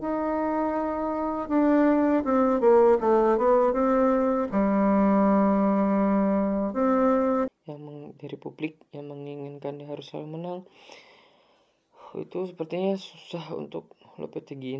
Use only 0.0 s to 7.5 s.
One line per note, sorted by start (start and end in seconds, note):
0.00 1.48 D#4
1.48 2.23 D4
2.24 2.60 C4
2.60 2.97 A#3
3.00 3.37 A3
3.37 3.72 B3
3.72 4.47 C4
4.51 6.73 G3
6.73 7.48 C4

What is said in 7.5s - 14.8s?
yang meng, dari publik yang menginginkan dia harus selalu menang itu sepertinya susah untuk Lopetegui.